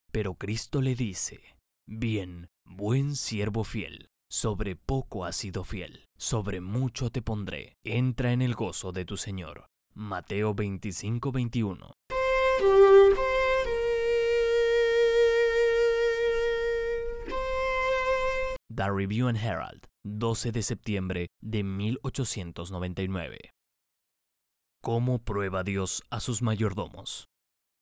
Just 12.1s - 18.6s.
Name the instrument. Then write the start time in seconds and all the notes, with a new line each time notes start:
viola
12.10 C5
12.60 G4
13.16 C5
13.65 A#4
17.30 C5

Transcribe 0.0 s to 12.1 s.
Pero Cristo le dice, Bien, buen siervo fiel, sobre poco has sido fiel, sobre mucho te pondré, entra en el gozo de tu Señor. Mateo 25-21